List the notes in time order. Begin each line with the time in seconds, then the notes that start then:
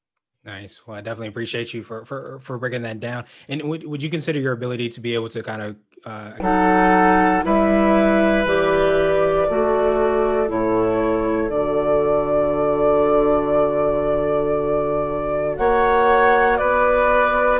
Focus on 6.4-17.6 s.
6.40 F#3 D#4 A4 F#5
7.42 G3 E4 B4 E5
8.44 E3 G4 D5
9.48 A3 F#4 A4
10.47 A2 E4 C#5
11.48 D3 F#4 D5
15.56 A#3 C#5 F#5
16.57 B3 B4 D5